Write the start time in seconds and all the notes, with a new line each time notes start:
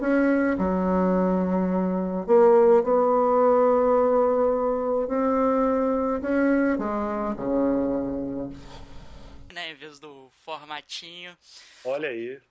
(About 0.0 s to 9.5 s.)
0.00 C#4
0.58 F#3
2.26 A#3
2.83 B3
5.07 C4
6.21 C#4
6.78 G#3
7.36 C#3